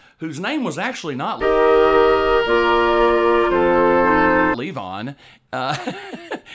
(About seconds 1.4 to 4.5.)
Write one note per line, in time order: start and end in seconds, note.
1.40 2.45 D#3
1.40 2.45 G4
1.40 3.50 A#4
1.40 2.42 D#5
2.45 3.49 A#3
2.45 4.03 F4
2.45 3.50 D5
3.49 4.54 F2
3.49 4.54 A4
3.49 4.54 C5
4.03 4.54 D#4